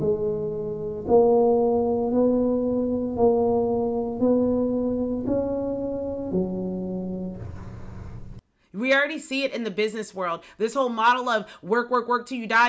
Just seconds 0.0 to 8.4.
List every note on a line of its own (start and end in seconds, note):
0.00 1.05 G#3
1.07 2.11 A#3
2.11 3.16 B3
3.16 4.20 A#3
4.20 5.25 B3
5.26 6.31 C#4
6.31 7.36 F#3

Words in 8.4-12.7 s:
We already see it in the business world. This whole model of work, work, work till you die.